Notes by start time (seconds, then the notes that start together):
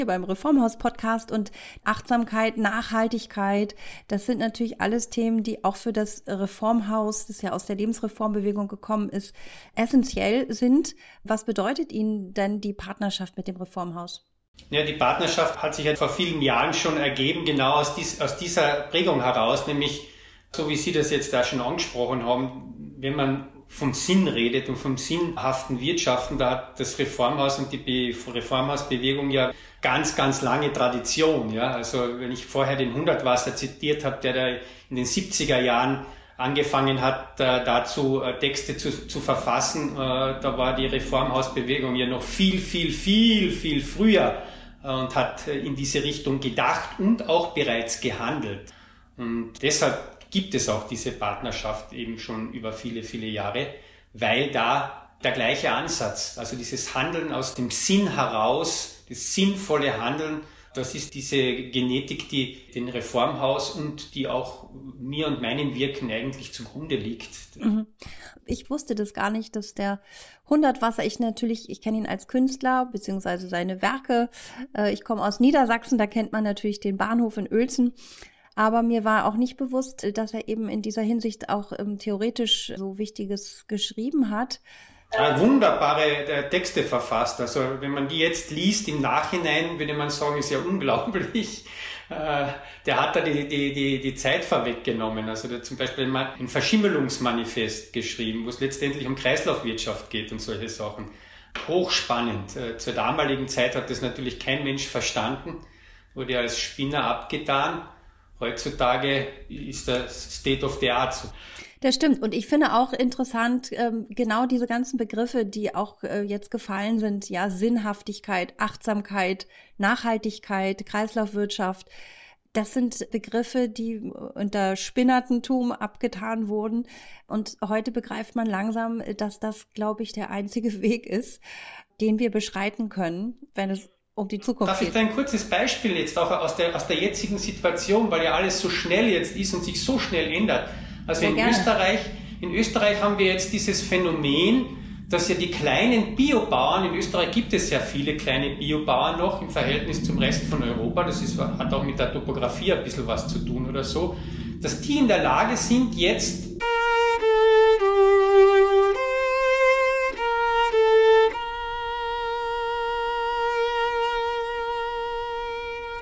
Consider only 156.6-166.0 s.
156.60 A#4
157.20 A4
157.79 G4
158.95 C5
160.16 A#4
160.71 A4
161.32 A#4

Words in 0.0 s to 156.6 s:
hier beim Reformhaus Podcast und Achtsamkeit, Nachhaltigkeit, das sind natürlich alles Themen, die auch für das Reformhaus, das ja aus der Lebensreformbewegung gekommen ist, essentiell sind. Was bedeutet Ihnen denn die Partnerschaft mit dem Reformhaus? Ja, die Partnerschaft hat sich ja vor vielen Jahren schon ergeben, genau aus, dies, aus dieser Prägung heraus, nämlich so wie Sie das jetzt da schon angesprochen haben, wenn man vom Sinn redet und vom sinnhaften Wirtschaften, da hat das Reformhaus und die Reformhausbewegung ja ganz, ganz lange Tradition. Ja? Also wenn ich vorher den Hundertwasser zitiert habe, der da in den 70er Jahren angefangen hat, äh, dazu äh, Texte zu, zu verfassen, äh, da war die Reformhausbewegung ja noch viel, viel, viel, viel früher und hat in diese Richtung gedacht und auch bereits gehandelt. Und deshalb gibt es auch diese Partnerschaft eben schon über viele, viele Jahre, weil da der gleiche Ansatz, also dieses Handeln aus dem Sinn heraus, das sinnvolle Handeln, das ist diese Genetik, die den Reformhaus und die auch mir und meinem Wirken eigentlich zugrunde liegt. Mhm. Ich wusste das gar nicht, dass der Hundertwasser, ich natürlich, ich kenne ihn als Künstler, beziehungsweise seine Werke. Äh, ich komme aus Niedersachsen, da kennt man natürlich den Bahnhof in Uelzen. Aber mir war auch nicht bewusst, dass er eben in dieser Hinsicht auch ähm, theoretisch so Wichtiges geschrieben hat. Ja, wunderbare Texte verfasst. Also wenn man die jetzt liest im Nachhinein, würde man sagen, ist ja unglaublich. Äh, der hat da die, die, die, die Zeit vorweggenommen. Also der hat zum Beispiel ein Verschimmelungsmanifest geschrieben, wo es letztendlich um Kreislaufwirtschaft geht und solche Sachen. Hochspannend. Äh, zur damaligen Zeit hat das natürlich kein Mensch verstanden, wurde als Spinner abgetan. Heutzutage ist das State of the Art. Das stimmt. Und ich finde auch interessant, ähm, genau diese ganzen Begriffe, die auch äh, jetzt gefallen sind, ja, Sinnhaftigkeit, Achtsamkeit, Nachhaltigkeit, Kreislaufwirtschaft. Das sind Begriffe, die unter Spinnertentum abgetan wurden. Und heute begreift man langsam, dass das, glaube ich, der einzige Weg ist, den wir beschreiten können, wenn es um die Zukunft Darf ich da ein kurzes Beispiel jetzt auch aus der, aus der jetzigen Situation, weil ja alles so schnell jetzt ist und sich so schnell ändert. Also in Österreich, in Österreich haben wir jetzt dieses Phänomen, dass ja die kleinen Biobauern, in Österreich gibt es ja viele kleine Biobauern noch im Verhältnis zum Rest von Europa, das ist, hat auch mit der Topografie ein bisschen was zu tun oder so, dass die in der Lage sind, jetzt